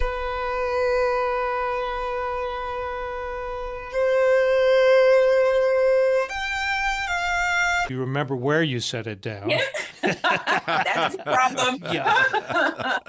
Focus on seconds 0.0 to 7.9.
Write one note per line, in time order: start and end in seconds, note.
0.00 3.92 B4
3.92 6.29 C5
6.29 7.07 G5
7.07 7.86 F5